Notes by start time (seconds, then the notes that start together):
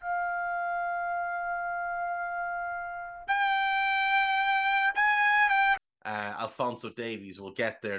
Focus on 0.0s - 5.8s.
0.00 F5
3.28 G5
4.94 G#5
5.49 G5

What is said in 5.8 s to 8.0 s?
Uh, Alphonso Davies will get there.